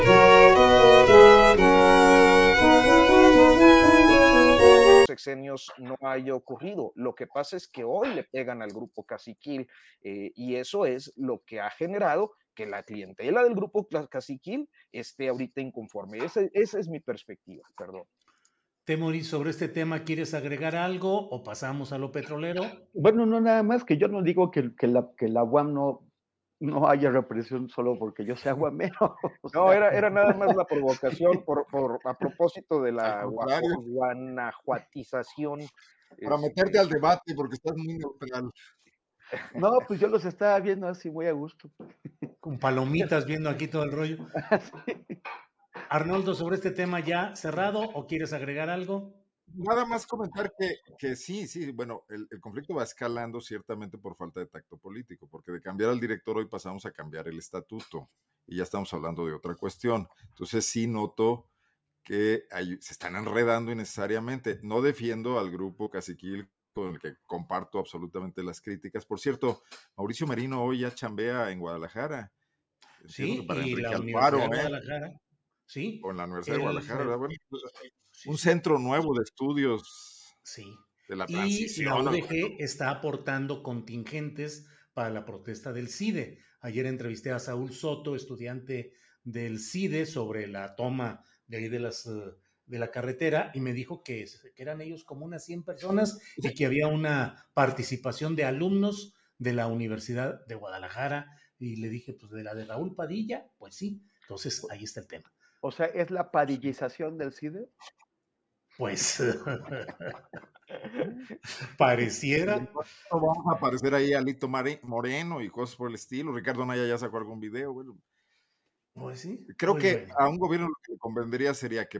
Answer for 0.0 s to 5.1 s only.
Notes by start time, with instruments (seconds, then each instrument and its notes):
0.00 tuba F#3, violin A#4 C#5
0.06 saxophone F#4
0.54 tuba B3, violin B4 D#5
0.78 tuba A#3
1.06 tuba G#3, saxophone G#4, violin E5
1.55 tuba F#3, saxophone C#4, violin A#4 F#5
2.55 tuba B3, saxophone D#4, violin B4
2.84 tuba C#4, saxophone E4
3.07 tuba D#4, saxophone F#4
3.32 tuba B3, saxophone D#4
3.55 tuba E4, saxophone E4, violin G#5
3.83 tuba D#4
4.09 tuba C#4, violin C#5
4.32 tuba B3
4.57 tuba A#3, saxophone F#4, violin A#5
4.82 saxophone G4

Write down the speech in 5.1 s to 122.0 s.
sexenios no haya ocurrido. Lo que pasa es que hoy le pegan al grupo caciquil eh, y eso es lo que ha generado que la clientela del grupo caciquil esté ahorita inconforme. Esa, esa es mi perspectiva, perdón. Temoris, sobre este tema, ¿quieres agregar algo o pasamos a lo petrolero? Bueno, no, nada más que yo no digo que, que, la, que la UAM no, no haya represión solo porque yo sea guamero. No, era, era nada más la provocación por, por, a propósito de la guanajuatización. Para meterte al debate porque estás muy neutral. No, pues yo los estaba viendo así muy a gusto. Con palomitas viendo aquí todo el rollo. Arnoldo, sobre este tema ya cerrado o quieres agregar algo? Nada más comentar que, que sí, sí, bueno, el, el, conflicto va escalando ciertamente por falta de tacto político, porque de cambiar al director hoy pasamos a cambiar el estatuto y ya estamos hablando de otra cuestión. Entonces sí noto que hay, se están enredando innecesariamente. No defiendo al grupo Caciquil con el que comparto absolutamente las críticas. Por cierto, Mauricio Merino hoy ya chambea en Guadalajara. Sí, para y la Universidad de Guadalajara. ¿eh? Sí. O en la Universidad el, de Guadalajara. Bueno, pues, sí, un centro nuevo de estudios. Sí. De la transición. Y la UDG está aportando contingentes para la protesta del CIDE. Ayer entrevisté a Saúl Soto, estudiante del CIDE, sobre la toma de ahí de las de la carretera y me dijo que, que, eran ellos como unas 100 personas y que había una participación de alumnos de la Universidad de Guadalajara y le dije, pues de la de Raúl Padilla, pues sí, entonces ahí está el tema. O sea, ¿es la padillización del CIDE? Pues pareciera. Vamos a aparecer ahí Alito Moreno y cosas por el estilo. Ricardo Naya ya sacó algún video. Bueno, pues sí. Creo Muy que a un gobierno lo que le convendría sería que